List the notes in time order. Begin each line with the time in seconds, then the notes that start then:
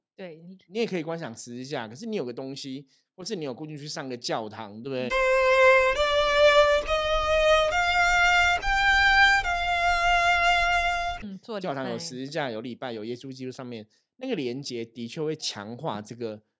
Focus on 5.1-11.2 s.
5.10 C5
5.95 D5
6.87 D#5
7.71 F5
8.61 G5
9.43 F5